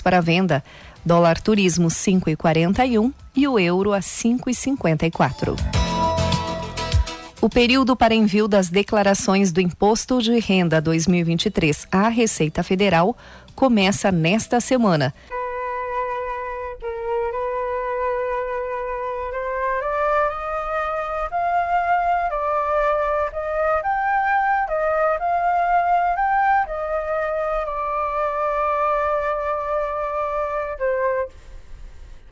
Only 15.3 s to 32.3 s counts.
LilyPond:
\new Staff \with { instrumentName = "flute" } { \time 4/4 \tempo 4 = 120 b'2. ais'4 | b'1 | c''4 d''4 dis''2 | f''2 d''2 |
dis''4 g''4.~ g''16 dis''4 f''16~ | f''4.~ f''16 g''4 dis''4~ dis''16~ | dis''8. d''2.~ d''16~ | d''2. c''4 | }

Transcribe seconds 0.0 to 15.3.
para venda. Dólar turismo cinco e quarenta e um e o euro a cinco e cinquenta e quatro. O período para envio das declarações do Imposto de Renda 2023 à Receita Federal começa nesta semana,